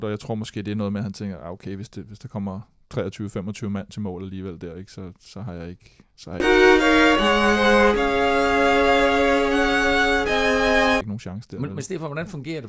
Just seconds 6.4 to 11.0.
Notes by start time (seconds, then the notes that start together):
6.40 D#4 F#4 A#4 F#5
6.78 A#4 C#5 F5
7.18 G#3 G#4 F#5
7.55 C5
7.94 C#4 C#5 F5
9.50 F#5
10.25 C4 D#5 G#5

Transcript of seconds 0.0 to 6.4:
Og jeg tror måske, det er noget med, at han tænker, ah, okay, hvis, det, hvis der kommer 23-25 mand til mål alligevel der, ikke, så, så, har jeg ikke, så har jeg